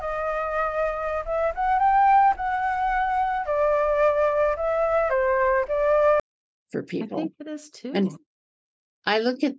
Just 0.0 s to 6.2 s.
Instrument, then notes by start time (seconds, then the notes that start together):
flute
0.00 D#5
1.25 E5
1.55 F#5
1.79 G5
2.36 F#5
3.45 D5
4.56 E5
5.09 C5
5.67 D5